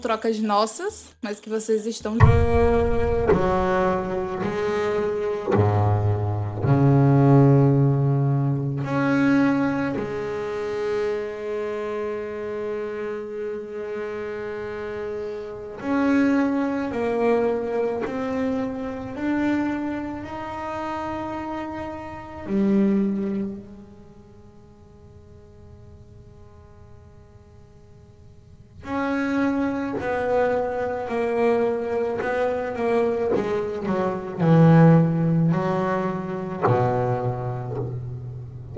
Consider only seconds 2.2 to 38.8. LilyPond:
\new Staff \with { instrumentName = "double bass" } { \time 4/4 \tempo 4 = 54 ais4 fis4 gis4 gis,4 | cis2 cis'4 gis4~ | gis1~ | gis16 cis'4 ais4 c'4 d'8.~ |
d'16 dis'2 g4 gis8.~ | gis1 | cis'4 b4 ais4 b8 ais8 | gis8 fis8 e4 fis4 b,4 | }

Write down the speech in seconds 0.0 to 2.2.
trocas nossas, mas que vocês estão